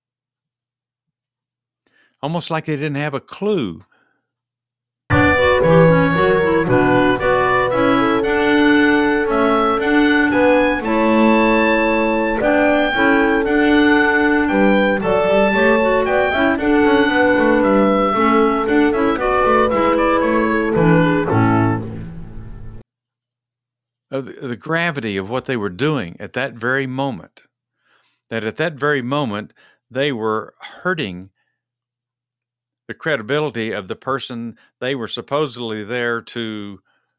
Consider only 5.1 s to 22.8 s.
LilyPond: <<
  \new Staff \with { instrumentName = "oboe" } { \time 4/4 \tempo 4 = 115 d''4 cis''2 b'4 | d''4 e''4 fis''2 | e''4 fis''4 gis''4 a''4~ | a''2 g''2 |
fis''2 g''4 a''4~ | a''4 g''4 fis''2 | e''2 fis''8 e''8 d''4 | e''8 d''8 cis''4 b'4 a'4 | }
  \new Staff \with { instrumentName = "horn" } { \time 4/4 cis''8 b'4. ais'4 fis'4 | b'4. a'2~ a'8~ | a'2 b'4 cis''4~ | cis''2 d''4 a'4~ |
a'2 b'4 d''4 | cis''4 d''8 e''8 a'4 b'4~ | b'4 a'2 b'4~ | b'4. a'4 gis'8 e'4 | }
  \new Staff \with { instrumentName = "clarinet" } { \time 4/4 d'8 fis'8 g'8 cis'8 fis'8 e'8 d'4 | fis'4 e'4 d'2 | a4 d'2 e'4~ | e'2 d'4 e'4 |
d'2. a'4 | g'8 fis'4 e'8 d'2~ | d'4 cis'4 d'8 e'8 fis'4 | e'2 d'4 cis'4 | }
  \new Staff \with { instrumentName = "double bass" } { \time 4/4 b4 e4 fis4 b,4 | b4 cis'4 d'2 | cis'4 d'4 b4 a4~ | a2 b4 cis'4 |
d'2 g4 fis8 g8 | a4 b8 cis'8 d'8 cis'8 b8 a8 | g4 a4 d'8 cis'8 b8 a8 | gis4 a4 e4 a,4 | }
>>